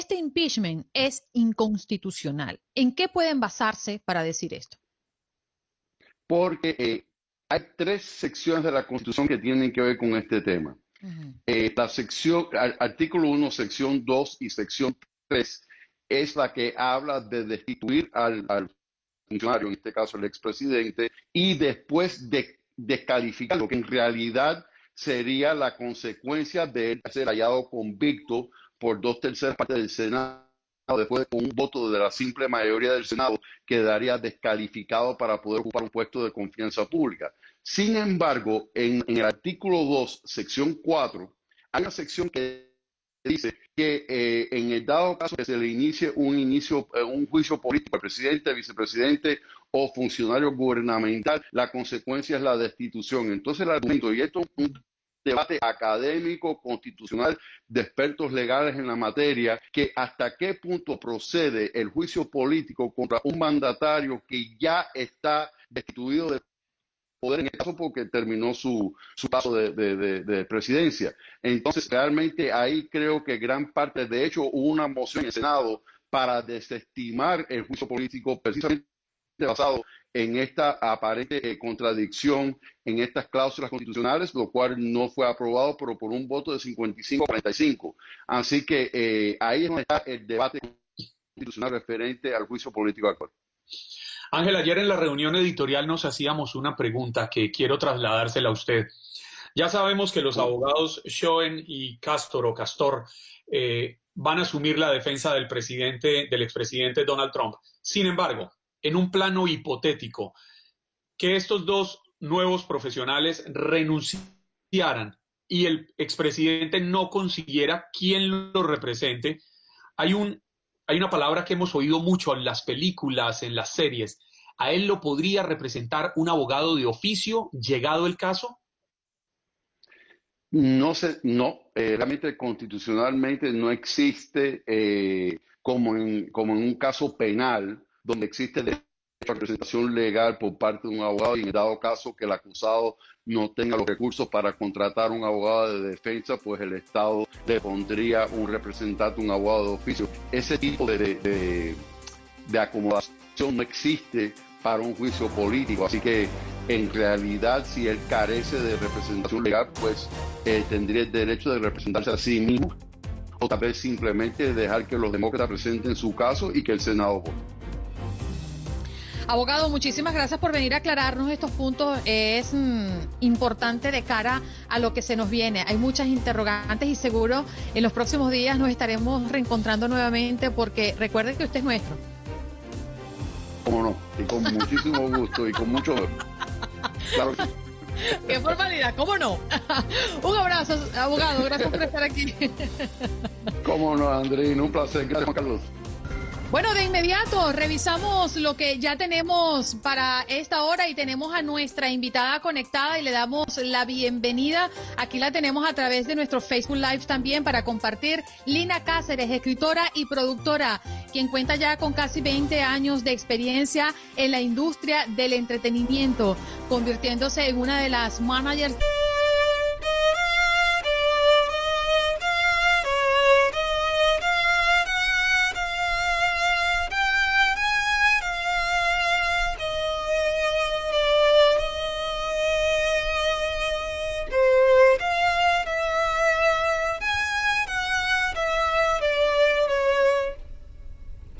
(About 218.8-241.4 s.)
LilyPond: \new Staff \with { instrumentName = "violin" } { \time 4/4 \tempo 4 = 89 d''4. dis''8 f''4 d''4 | dis''4 f''4 cis''4 dis''4 | f''4 fis''4 f''2 | g''4 gis''4 f''2 |
dis''2 d''4 dis''4~ | dis''2. c''4 | f''4 e''2 gis''4 | fis''4 e''4 d''4 cis''4 | }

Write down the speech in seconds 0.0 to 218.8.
este impeachment es inconstitucional. ¿En qué pueden basarse para decir esto? Porque eh, hay tres secciones de la Constitución que tienen que ver con este tema. Eh, la sección, artículo 1, sección 2 y sección 3 es la que habla de destituir al funcionario, en este caso el expresidente, y después de descalificarlo, que en realidad sería la consecuencia de ser hallado convicto por dos terceras partes del Senado, después con un voto de la simple mayoría del Senado, quedaría descalificado para poder ocupar un puesto de confianza pública. Sin embargo, en, en el artículo 2, sección 4, hay una sección que dice que eh, en el dado caso que se le inicie un inicio, eh, un juicio político al presidente, vicepresidente o funcionario gubernamental, la consecuencia es la destitución. Entonces el argumento, y esto es un debate académico, constitucional, de expertos legales en la materia, que hasta qué punto procede el juicio político contra un mandatario que ya está destituido de poder en el caso porque terminó su, su paso de, de, presidencia. Entonces, realmente ahí creo que gran parte, de hecho, hubo una moción en el Senado para desestimar el juicio político precisamente basado en esta aparente eh, contradicción en estas cláusulas constitucionales, lo cual no fue aprobado, pero por un voto de 55 a 45. Así que eh, ahí está el debate constitucional referente al juicio político actual. Ángel, ayer en la reunión editorial nos hacíamos una pregunta que quiero trasladársela a usted. Ya sabemos que los abogados Schoen y Castor o Castor eh, van a asumir la defensa del presidente, del expresidente Donald Trump. Sin embargo, en un plano hipotético, que estos dos nuevos profesionales renunciaran y el expresidente no consiguiera quien lo represente, hay un hay una palabra que hemos oído mucho en las películas, en las series. ¿A él lo podría representar un abogado de oficio llegado el caso? No sé, no, eh, realmente constitucionalmente no existe eh, como, en, como en un caso penal donde existe representación legal por parte de un abogado y en dado caso que el acusado no tenga los recursos para contratar un abogado de defensa, pues el Estado le pondría un representante, un abogado de oficio. Ese tipo de, de, acomodación no existe para un juicio político, así que en realidad si él carece de representación legal, pues eh, tendría el derecho de representarse a sí mismo o tal vez simplemente dejar que los demócratas presenten su caso y que el Senado vote. Abogado, muchísimas gracias por venir a aclararnos estos puntos. Es mm, importante de cara a lo que se nos viene. Hay muchas interrogantes y seguro en los próximos días nos estaremos reencontrando nuevamente porque recuerden que usted es nuestro. Cómo no, y con muchísimo gusto y con mucho... Claro Qué formalidad, ¿cómo no? Un abrazo, abogado, gracias por estar aquí. Cómo no, Andrés, un placer. Gracias, Juan Carlos. Bueno, de inmediato revisamos lo que ya tenemos para esta hora y tenemos a nuestra invitada conectada y le damos la bienvenida. Aquí la tenemos a través de nuestro Facebook Live también para compartir. Lina Cáceres, escritora y productora, quien cuenta ya con casi 20 años de experiencia en la industria del entretenimiento, convirtiéndose en una de las managers